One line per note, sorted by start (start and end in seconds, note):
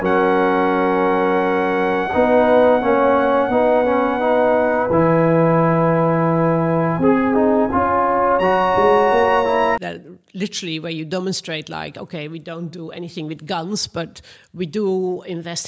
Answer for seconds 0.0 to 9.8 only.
0.00 2.10 F#3
0.00 2.09 C#4
0.00 2.10 A#4
0.00 4.91 F#5
2.13 2.83 B3
2.13 2.81 D#4
2.13 2.81 B4
2.81 3.48 A#3
2.81 3.51 C#4
2.81 3.50 C#5
3.48 4.88 B3
3.48 3.85 D#4
3.48 6.99 B4
3.85 4.19 C#4
4.19 4.89 D#4
4.90 6.98 E3
4.90 7.01 E4
4.90 8.39 G#5
6.98 7.68 C4
6.98 7.69 G#4
6.98 7.34 G#4
7.34 7.69 D#4
7.71 8.39 C#4
7.71 8.41 F4
7.71 9.78 C#5
8.39 8.74 F#3
8.39 9.44 F#4
8.39 9.78 A#5
8.76 9.10 G#3
9.11 9.78 A#3
9.44 9.78 E4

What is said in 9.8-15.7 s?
that literally where you demonstrate, like, okay, we don't do anything with guns, but we do invest